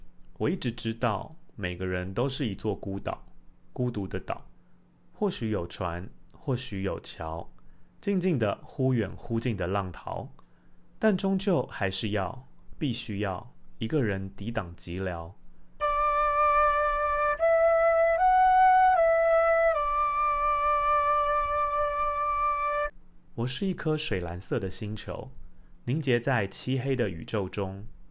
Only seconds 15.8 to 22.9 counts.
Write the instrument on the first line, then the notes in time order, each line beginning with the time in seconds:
flute
15.80 D5
17.38 E5
18.17 F#5
18.95 E5
19.74 D5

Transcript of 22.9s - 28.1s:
我是一颗水蓝色的星球，凝结在漆黑的宇宙中。